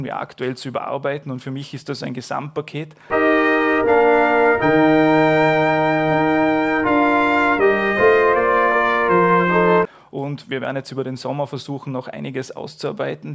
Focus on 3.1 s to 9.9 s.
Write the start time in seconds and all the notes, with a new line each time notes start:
3.10 D#4 G4 A#4 D#5
3.83 A#3 D4 F5
4.58 D#3 D#4 G5
6.10 D#4
6.83 D4 F4 F5
7.57 G3 G4 D#5
7.95 A3 F4 C5
8.35 A#3 D5
8.72 A#4
9.09 F3 C5
9.49 D#4 A4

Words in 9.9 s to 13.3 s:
Und wir werden jetzt über den Sommer versuchen, noch einiges auszuarbeiten.